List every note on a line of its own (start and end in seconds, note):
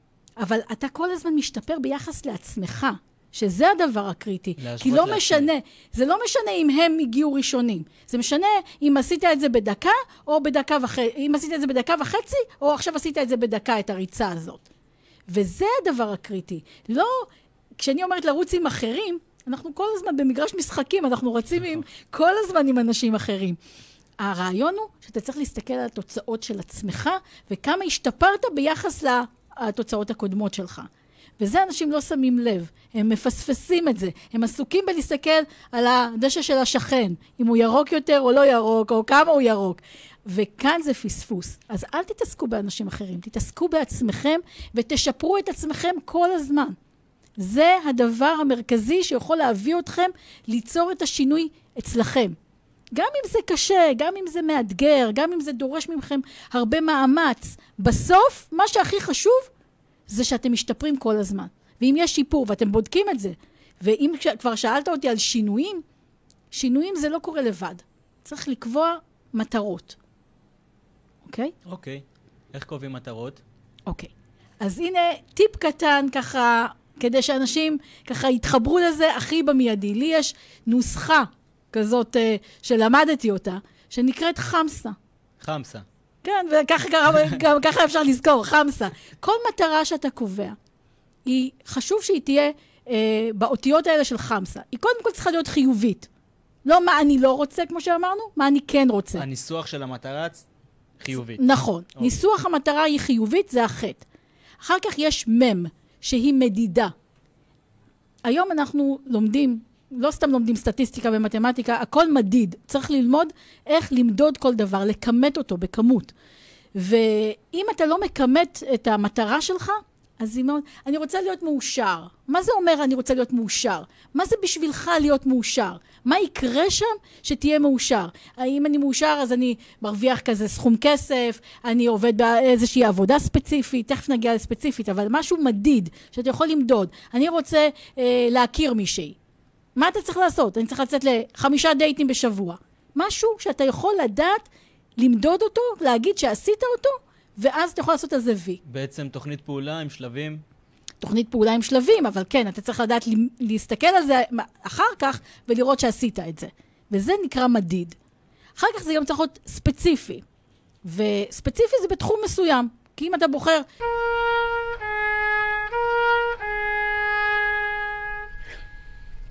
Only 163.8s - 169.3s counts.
163.80 164.76 A#4
164.80 165.71 G#4
165.71 166.35 A#4
166.39 168.31 G#4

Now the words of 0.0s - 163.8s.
אבל אתה כל הזמן משתפר ביחס לעצמך. שזה הדבר הקריטי. כי לא משנה, זה לא משנה אם הם הגיעו ראשונים. זה משנה אם עשית את זה בדקה, או בדקה וחצי, אם עשית את זה בדקה וחצי, או עכשיו עשית את זה בדקה, את הריצה הזאת. וזה הדבר הקריטי. לא, כשאני אומרת לרוץ עם אחרים, אנחנו כל הזמן במגרש משחקים, אנחנו רצים עם, כל הזמן עם אנשים אחרים. הרעיון הוא שאתה צריך להסתכל על התוצאות של עצמך, וכמה השתפרת ביחס לתוצאות הקודמות שלך. וזה אנשים לא שמים לב, הם מפספסים את זה, הם עסוקים בלהסתכל על הדשא של השכן, אם הוא ירוק יותר או לא ירוק, או כמה הוא ירוק. וכאן זה פספוס. אז אל תתעסקו באנשים אחרים, תתעסקו בעצמכם ותשפרו את עצמכם כל הזמן. זה הדבר המרכזי שיכול להביא אתכם ליצור את השינוי אצלכם. גם אם זה קשה, גם אם זה מאתגר, גם אם זה דורש מכם הרבה מאמץ, בסוף מה שהכי חשוב זה שאתם משתפרים כל הזמן. ואם יש שיפור ואתם בודקים את זה, ואם כבר שאלת אותי על שינויים, שינויים זה לא קורה לבד. צריך לקבוע מטרות, אוקיי? אוקיי. איך קובעים מטרות? אוקיי. אז הנה טיפ קטן ככה, כדי שאנשים ככה יתחברו לזה הכי במיידי. לי יש נוסחה כזאת uh, שלמדתי אותה, שנקראת חמסה. חמסה. כן, וככה גם ככה אפשר לזכור, חמסה. כל מטרה שאתה קובע, היא, חשוב שהיא תהיה אה, באותיות האלה של חמסה. היא קודם כל צריכה להיות חיובית. לא מה אני לא רוצה, כמו שאמרנו, מה אני כן רוצה. הניסוח של המטרה חיובית. נכון. אוקיי. ניסוח המטרה היא חיובית, זה החטא. אחר כך יש מם, שהיא מדידה. היום אנחנו לומדים לא סתם לומדים סטטיסטיקה ומתמטיקה, הכל מדיד. צריך ללמוד איך למדוד כל דבר, לכמת אותו בכמות. ואם אתה לא מכמת את המטרה שלך, אז היא מאוד, אני רוצה להיות מאושר. מה זה אומר אני רוצה להיות מאושר? מה זה בשבילך להיות מאושר? מה יקרה שם שתהיה מאושר? האם אני מאושר אז אני מרוויח כזה סכום כסף, אני עובד באיזושהי עבודה ספציפית, תכף נגיע לספציפית, אבל משהו מדיד שאתה יכול למדוד. אני רוצה אה, להכיר מישהי. מה אתה צריך לעשות? אני צריך לצאת לחמישה דייטים בשבוע. משהו שאתה יכול לדעת, למדוד אותו, להגיד שעשית אותו, ואז אתה יכול לעשות על זה וי. בעצם תוכנית פעולה עם שלבים? תוכנית פעולה עם שלבים, אבל כן, אתה צריך לדעת להסתכל על זה אחר כך ולראות שעשית את זה. וזה נקרא מדיד. אחר כך זה גם צריך להיות ספציפי. וספציפי זה בתחום מסוים. כי אם אתה בוחר,